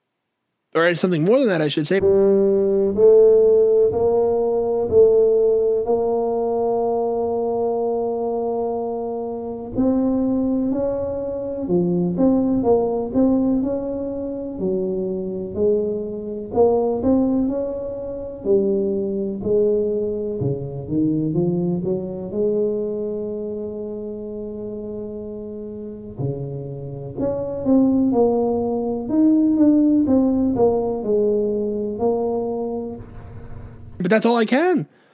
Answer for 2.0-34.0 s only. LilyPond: \new Staff \with { instrumentName = "tuba" } { \time 4/4 \tempo 4 = 62 g4 a4 ais4 a4 | ais1 | c'4 cis'4 f8 c'8 ais8 c'8 | cis'4 fis4 gis4 ais8 c'8 |
cis'4 g4 gis4 cis8 dis8 | f8 fis8 gis2.~ | gis4 cis4 cis'8 c'8 ais4 | dis'8 d'8 c'8 ais8 gis4 ais4 | }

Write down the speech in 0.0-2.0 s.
or something more than that, I should say.